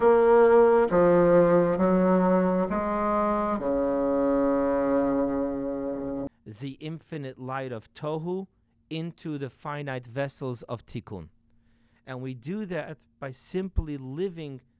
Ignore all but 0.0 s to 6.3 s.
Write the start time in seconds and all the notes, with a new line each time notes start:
0.00 A#3
0.90 F3
1.77 F#3
2.69 G#3
3.58 C#3